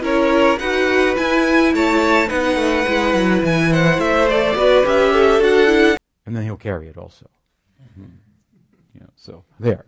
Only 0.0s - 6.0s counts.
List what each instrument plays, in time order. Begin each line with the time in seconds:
0.00 cello C#4, viola E4, violin A#4 C#5
0.58 cello D#4, viola F#4, violin B4 F#5
1.15 viola E4, cello E4, violin G#5
1.73 cello A3, violin C#5 A5
2.27 cello B3, viola D#4, violin B4 F#5
2.55 cello A3
2.87 cello G#3, viola E4
3.14 cello F#3
3.43 cello E3, violin G#5
3.71 violin C5 F#5
3.98 cello A3, violin E5
4.27 viola A4, violin D5
4.54 cello B3, viola F#4, violin B4
4.84 cello C#4, viola G4, violin E5
5.13 violin A4
5.39 cello D4, viola F#4, violin F#5
5.66 viola E4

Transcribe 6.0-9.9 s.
and then he'll carry it also. Mm-hmm. You know, so there.